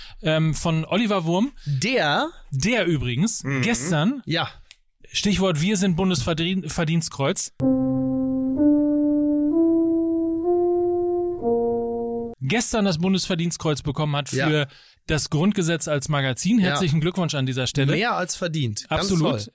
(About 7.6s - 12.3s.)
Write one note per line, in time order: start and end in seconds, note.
7.60 8.55 C4
8.56 9.51 D4
9.51 10.43 E4
10.43 11.38 F4
11.41 12.34 A#3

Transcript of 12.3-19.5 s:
Gestern das Bundesverdienstkreuz bekommen hat für Ja. das Grundgesetz als Magazin. Herzlichen Glückwunsch an dieser Stelle. mehr als verdient. Absolut.